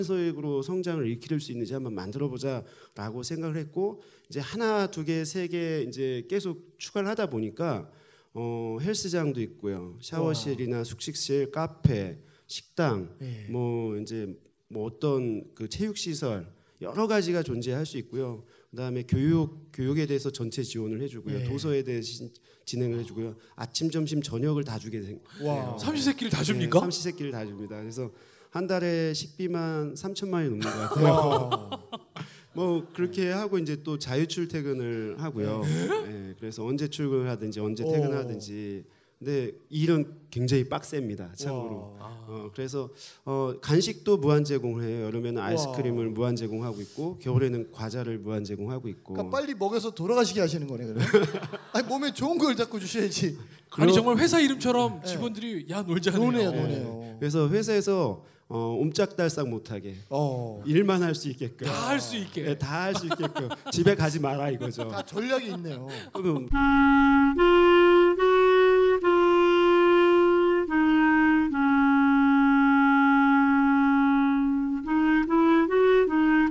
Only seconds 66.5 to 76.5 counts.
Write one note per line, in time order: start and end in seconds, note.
66.52 67.35 C#4
67.35 68.16 F4
68.16 68.99 F#4
69.01 70.67 F4
70.67 71.50 D#4
71.50 74.83 C#4
74.83 75.25 D#4
75.27 75.67 E4
75.67 76.06 F#4
76.06 76.48 D#4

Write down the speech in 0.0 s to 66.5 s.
서액으로 성장을 일으킬 수 있는지 한번 만들어 보자라고 생각을 했고 이제 하나, 두 개, 세개 이제 계속 추가를 하다 보니까 어, 헬스장도 있고요. 샤워실이나 숙식실, 카페, 식당, 예. 뭐 이제 뭐 어떤 그 체육 시설 여러 가지가 존재할 수 있고요. 그다음에 교육 교육에 대해서 전체 지원을 해주고요. 네. 도서에 대해 시- 진행을 해주고요. 아침, 점심, 저녁을 다 주게 된. 와. 삼시세끼를 다 줍니까? 네, 삼시세끼를 다 줍니다. 그래서 한 달에 식비만 3천만 원이 넘는 것 같아요. 와. 뭐 그렇게 하고 이제 또 자유 출퇴근을 하고요. 예, 그래서 언제 출근을 하든지 언제 오. 퇴근하든지. 근데 일은 굉장히 빡셉니다. 참고로. 와. 어, 그래서 어, 간식도 무한 제공을 해요. 여름에는 아이스크림을 무한 제공하고 있고 겨울에는 과자를 무한 제공하고 있고. 그러니까 빨리 먹여서 돌아가시게 하시는 거네 그래. 아니 몸에 좋은 걸 자꾸 주셔야지. 아니 정말 회사 이름처럼 직원들이 야 놀자 하네요. 노네요, 노네요. 그래서 회사에서 어, 옴짝달싹 못하게 어. 일만 할수 있게끔 다할수 있게. 다할 수 있게끔 집에 가지 마라 이거죠. 다 전략이 있네요. 그럼